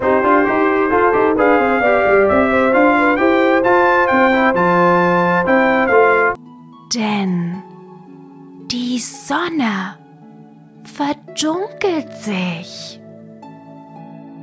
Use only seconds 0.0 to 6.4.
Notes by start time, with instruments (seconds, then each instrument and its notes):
0.00 tuba C4, trombone D#4, horn G4, trumpet C5
0.23 tuba D4, trombone F4
0.45 tuba D#4, trombone G4
0.90 trombone F4, tuba F4, horn A4
1.12 tuba D#4, trombone G4
1.35 tuba D4, trombone G#4, horn B4, trumpet F5
1.57 tuba C4, horn C5
1.80 tuba B3, trombone G4, horn D5
2.06 tuba G3
2.28 tuba C4, trumpet E5
2.50 horn C5
2.72 tuba D4, trombone F4, trumpet F5
2.98 horn B4
3.16 tuba E4, trombone G4, horn C5, trumpet G5
3.63 trombone F4, tuba F4, trumpet A5
4.07 tuba C4, trumpet G5
4.32 trombone E4
4.54 tuba F3, trombone F4, trumpet A5
5.45 tuba C4, trombone E4, trumpet G5
5.86 tuba A3, trombone F4, trumpet F5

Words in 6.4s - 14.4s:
Denn die Sonne verdunkelt sich.